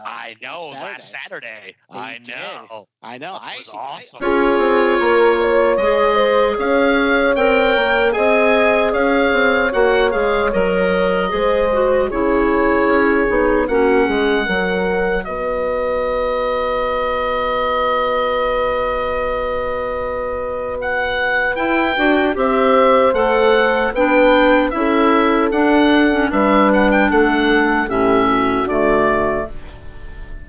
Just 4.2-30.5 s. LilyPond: <<
  \new Staff \with { instrumentName = "oboe" } { \time 4/4 \tempo 4 = 76 cis''2 dis''4 f''4 | g''4 gis''4 f''4 fis''8 f''8 | dis''2 cis''2 | fis''2 dis''2~ |
dis''1~ | dis''4 fis''4 g''4 e''4 | fis''4 g''4 e''4 fis''4 | e''8 fis''16 g''16 fis''4 e''4 d''4 | }
  \new Staff \with { instrumentName = "horn" } { \time 4/4 gis'4 ais'8 cis''4 c''8 cis''4~ | cis''4 dis''4 cis''2~ | cis''4 c''4 gis'2 | fis'8 gis'8 ais'4 b'2~ |
b'1~ | b'2. c''4~ | c''4 b'4 a'2 | b'4 a'4 g'8 fis'4. | }
  \new Staff \with { instrumentName = "clarinet" } { \time 4/4 f'2 gis'2 | ais'4 gis'2 fis'8 gis'8 | ais'4 gis'8 fis'8 e'4. dis'8 | cis'4 fis'2.~ |
fis'1~ | fis'2 e'8 fis'8 g'4 | a'4 d'4 e'4 d'8. cis'16 | d'2 cis'4 a4 | }
  \new Staff \with { instrumentName = "bassoon" } { \time 4/4 cis'8 c'8 ais4 gis4 cis'4 | c'8 ais8 c'4 cis'8 c'8 ais8 gis8 | fis4 gis4 cis4 cis'8 b8 | ais8 gis8 fis4 b2~ |
b1~ | b2 e'8 d'8 c'4 | a4 b4 cis'4 d'4 | g4 a4 a,4 d4 | }
>>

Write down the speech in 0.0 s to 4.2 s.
Uh, I know Saturday. last Saturday. He I did. know. I know. That I actually awesome.